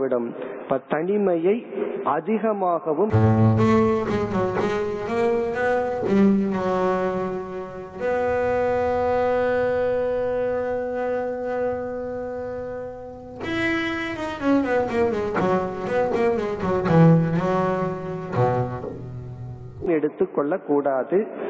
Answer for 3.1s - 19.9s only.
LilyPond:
\new Staff \with { instrumentName = "double bass" } { \time 4/4 \tempo 4 = 122 a,4 a4 gis8 fis8 gis4 | ais4 b4 g4 fis4~ | fis2 b2~ | b1~ |
b1~ | b4 e'4. dis'8 cis'8 b8 | ais8 gis8 fis4 b8 ais8 gis8 fis8 | e4 fis2 b,4 | }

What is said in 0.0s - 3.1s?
விடும் இப்ப தனிமையை அதிகமாகவும்